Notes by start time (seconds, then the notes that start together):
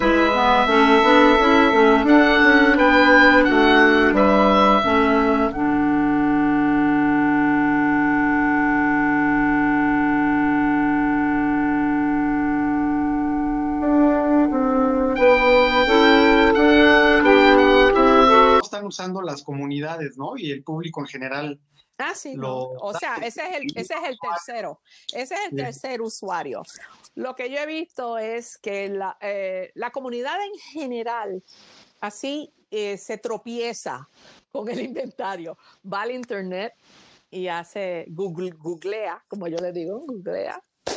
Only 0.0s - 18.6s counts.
0.00 G#3 E4 B4 E5
0.33 B3
0.66 A3 C#4 A4
1.03 B3 D4
1.39 C#4 E4
1.71 A3 C#4
2.03 D4 F#5
2.43 C#4
2.75 B3 B4 G5
3.44 A3 F#4 F#5
4.12 G3 B4 E5
4.81 A3 C#4 A4
5.49 D3 D4 F#5
13.80 D4
14.50 C4
15.15 B3 B4 G5
15.85 C#4 E4 A4
16.54 D4 F#5
17.21 B3 G4 G5
17.57 F#5
17.91 C4 E4 E5
18.26 F#4 A4